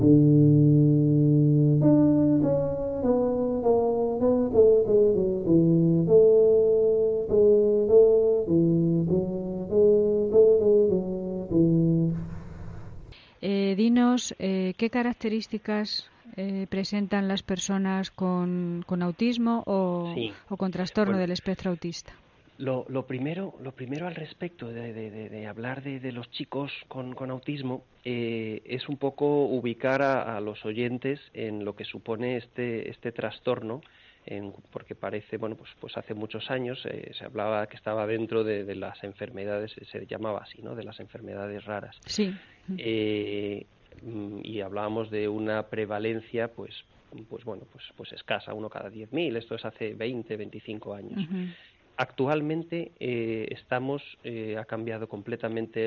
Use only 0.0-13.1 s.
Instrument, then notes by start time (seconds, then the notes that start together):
tuba
0.00 D3
1.80 D4
2.42 C#4
3.02 B3
3.63 A#3
4.20 B3
4.53 A3
4.86 G#3
5.14 F#3
5.46 E3
6.07 A3
7.29 G#3
7.88 A3
8.46 E3
9.09 F#3
9.69 G#3
10.31 A3
10.60 G#3
10.89 F#3
11.50 E3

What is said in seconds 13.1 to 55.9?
eh, dinos eh, qué características eh, presentan las personas con, con autismo o, sí. o, con trastorno bueno, del espectro autista. Lo, lo primero, lo primero al respecto de, de- de- de hablar de, de los chicos con, con autismo eh, es un poco ubicar a, a los oyentes en lo que supone este, este trastorno, en- porque parece, bueno, pues, pues hace muchos años eh, se hablaba que estaba dentro de, de las enfermedades, se llamaba así, ¿no? De las enfermedades raras. Sí. Eh, mm, y hablábamos de una prevalencia, pues, pues bueno, pues, pues escasa, uno cada 10.000. Esto es hace 20, 25 años. Ujú. Actualmente eh, estamos, eh, ha cambiado completamente